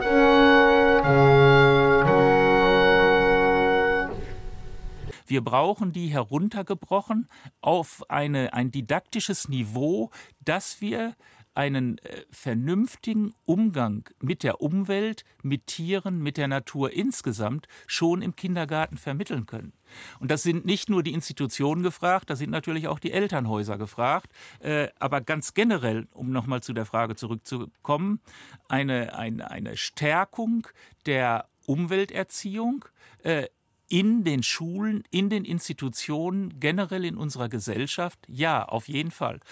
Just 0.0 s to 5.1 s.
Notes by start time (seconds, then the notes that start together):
0.00 C#4 A#4 F#5
1.03 C#3 G#4 F5
2.04 F#3 A#4 F#5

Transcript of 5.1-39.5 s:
Wir brauchen die heruntergebrochen auf eine, ein didaktisches Niveau, dass wir einen äh, vernünftigen Umgang mit der Umwelt, mit Tieren, mit der Natur insgesamt schon im Kindergarten vermitteln können. Und das sind nicht nur die Institutionen gefragt, da sind natürlich auch die Elternhäuser gefragt. Äh, aber ganz generell, um nochmal zu der Frage zurückzukommen, eine, eine, eine Stärkung der Umwelterziehung, äh, in den Schulen, in den Institutionen, generell in unserer Gesellschaft? Ja, auf jeden Fall.